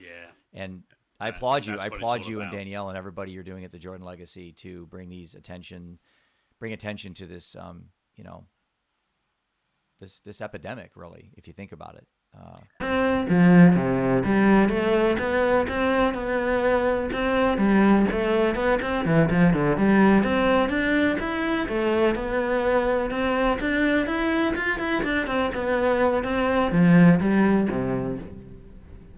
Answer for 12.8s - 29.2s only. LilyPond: \new Staff \with { instrumentName = "cello" } { \time 4/4 \tempo 4 = 125 c'4 f4 c4 g4 | a4 b4 c'4 b4~ | b4 c'4 g4 a4 | b8 c'8 e8 f8 d8 g4 c'8~ |
c'8 d'4 e'4 a4 b8~ | b4. c'4 d'4 e'8~ | e'8 f'8 e'8 d'8 c'8 b4. | c'4 f4 g4 c4 | }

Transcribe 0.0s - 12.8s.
Yeah. And I applaud you. I applaud you and Danielle and everybody you're doing at the Jordan Legacy to bring these attention, bring attention to this. Um, you know, this this epidemic. Really, if you think about it, uh,